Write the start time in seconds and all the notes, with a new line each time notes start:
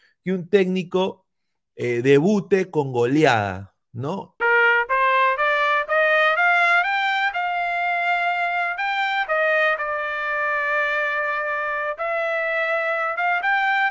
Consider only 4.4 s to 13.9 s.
4.40 A#4
4.89 C5
5.37 D5
5.87 D#5
6.36 F5
6.83 G5
7.33 F5
8.77 G5
9.28 D#5
9.78 D5
11.97 E5
13.16 F5
13.42 G5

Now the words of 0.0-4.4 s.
que un técnico debute con goleada. ¿no?